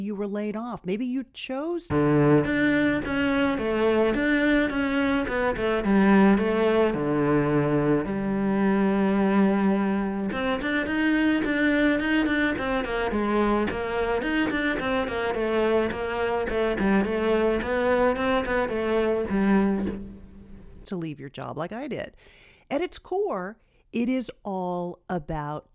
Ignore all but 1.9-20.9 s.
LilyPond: \new Staff \with { instrumentName = "cello" } { \time 4/4 \tempo 4 = 107 d4 d'4 cis'4 a4 | d'4 cis'4 b8 a8 g4 | a4 d2 g4~ | g2. c'8 d'8 |
dis'4 d'4 dis'8 d'8 c'8 ais8 | gis4 ais4 dis'8 d'8 c'8 ais8 | a4 ais4 a8 g8 a4 | b4 c'8 b8 a4 g4 | }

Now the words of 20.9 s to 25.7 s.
to leave your job like I did. At its core, it is all about